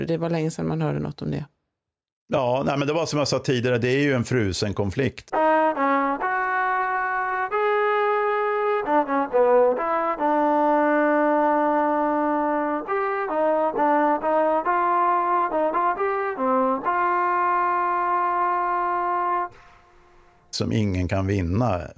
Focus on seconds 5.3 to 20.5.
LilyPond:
\new Staff \with { instrumentName = "trombone" } { \time 4/4 \tempo 4 = 135 dis'4 cis'4 fis'2~ | fis'4 gis'2. | d'8 cis'8 b4 e'4 d'4~ | d'1~ |
d'4 g'4 dis'4 d'4 | dis'4 f'2 dis'8 f'8 | g'4 c'4 f'2~ | f'1 | }